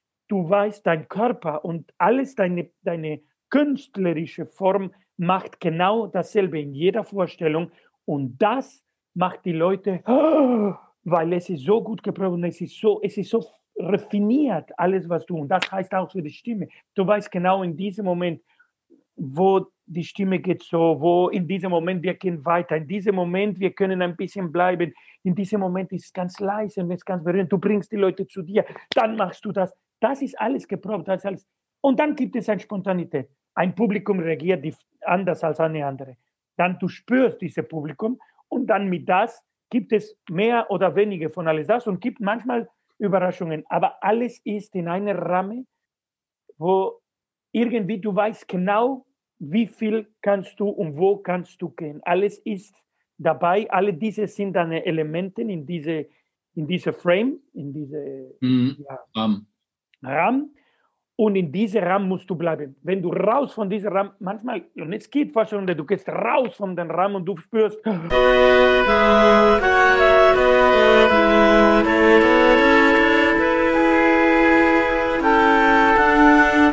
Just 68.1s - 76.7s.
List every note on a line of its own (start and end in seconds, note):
68.10 68.84 B3
68.10 68.86 F#4
68.10 69.61 B4
68.10 68.85 D#5
68.86 69.58 G#3
68.86 69.59 G#4
68.86 69.60 E5
69.58 70.33 A#3
69.58 71.09 F#4
69.58 70.34 C#5
69.58 69.98 F#5
69.98 70.35 E5
70.34 70.73 B3
70.34 71.84 B4
70.34 71.08 D#5
70.73 71.09 A3
71.08 71.84 G#3
71.08 75.99 E4
71.08 71.83 E5
71.84 72.22 A3
71.84 73.72 A4
71.84 73.35 C#5
72.22 72.58 B3
72.58 72.96 C#4
72.97 73.34 D4
73.38 75.20 E4
73.38 75.21 B4
73.73 75.23 G#4
75.20 75.95 C#4
75.20 76.72 A4
75.20 75.96 G5
75.96 76.71 D4
75.96 76.72 D4
75.96 76.71 F#5